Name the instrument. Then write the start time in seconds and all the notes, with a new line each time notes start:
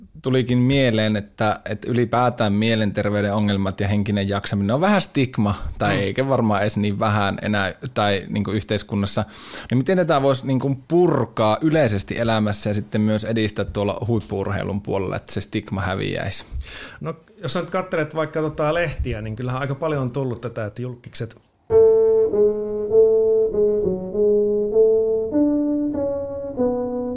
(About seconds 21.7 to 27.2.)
tuba
21.70 A3
22.31 G#3
22.90 A3
23.52 G#3
23.84 F#3
24.12 G#3
24.71 A3
25.31 D4
25.93 C#4
26.57 B3